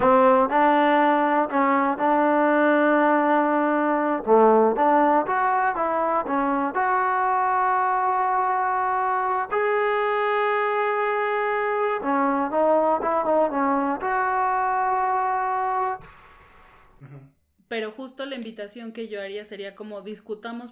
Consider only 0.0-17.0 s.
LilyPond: \new Staff \with { instrumentName = "trombone" } { \time 4/4 \tempo 4 = 120 c'4 d'2 cis'4 | d'1~ | d'8 a4 d'4 fis'4 e'8~ | e'8 cis'4 fis'2~ fis'8~ |
fis'2. gis'4~ | gis'1 | cis'4 dis'4 e'8 dis'8 cis'4 | fis'1 | }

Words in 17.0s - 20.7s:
Pero justo la invitación que yo haría sería como discutamos